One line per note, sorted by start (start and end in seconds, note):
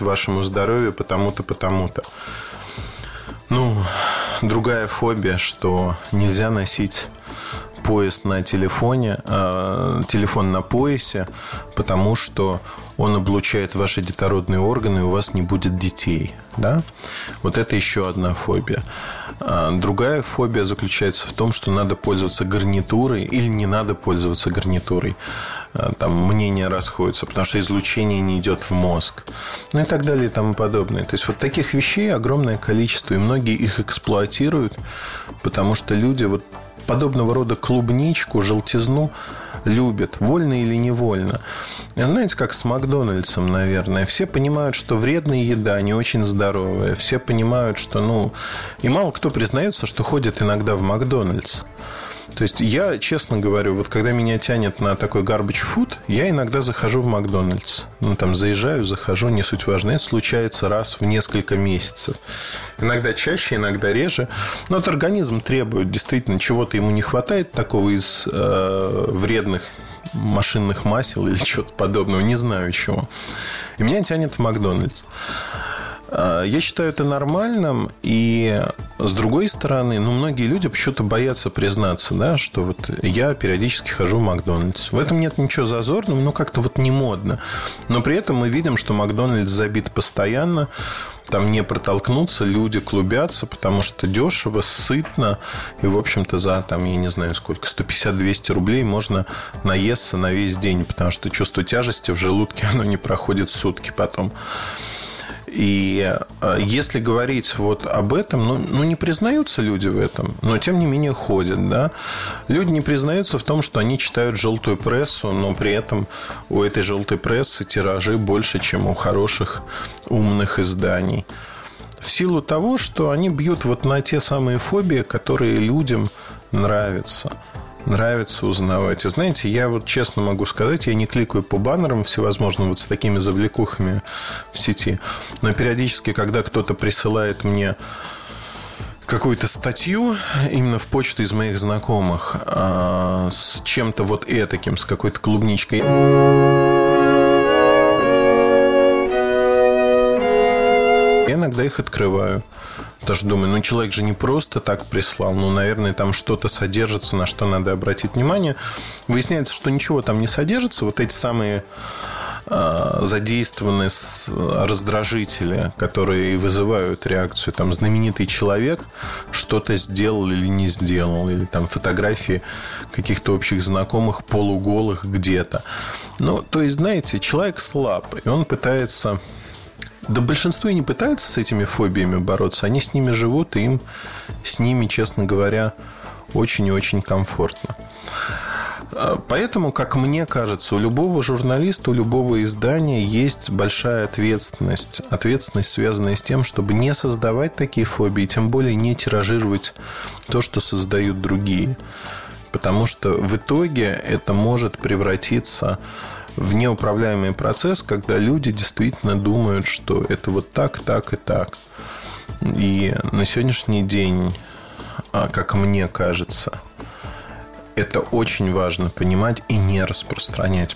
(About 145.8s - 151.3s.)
145.80 146.91 C#3
145.80 147.46 F4
145.80 147.98 G#4
145.80 149.08 C#5
146.91 147.44 C#4
147.44 147.98 B3
147.44 147.99 D#4
147.99 149.09 A#3
147.99 149.08 C#4
147.99 150.17 F#4
149.09 150.17 B3
149.09 151.28 B3
149.09 150.19 D#5
150.17 151.26 G#3
150.17 151.28 G#4
150.17 151.28 F5